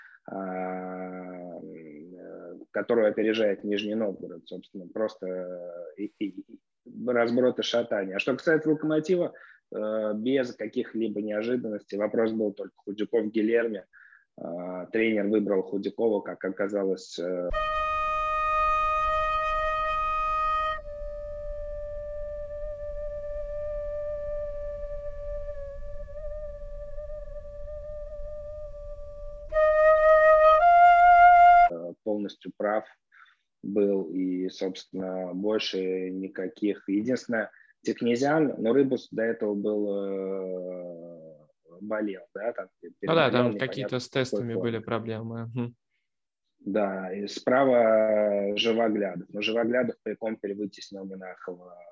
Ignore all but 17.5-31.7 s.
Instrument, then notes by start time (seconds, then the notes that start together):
flute
17.52 D#5
20.77 D5
29.51 D#5
30.59 F5